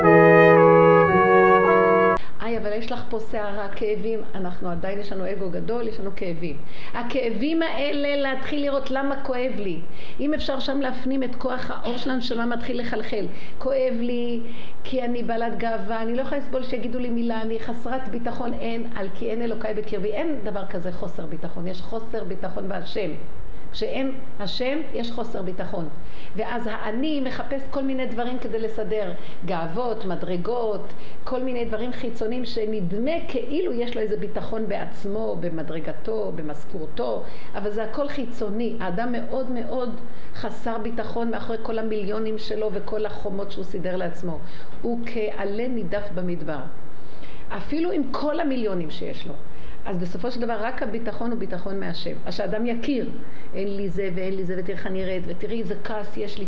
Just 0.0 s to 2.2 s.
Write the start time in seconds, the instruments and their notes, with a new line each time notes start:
0.00 tuba E3, trombone G#4, horn B4, trumpet D#5
0.56 trumpet C#5
1.07 tuba F#3, trombone F#4, horn A#4
1.66 trombone E4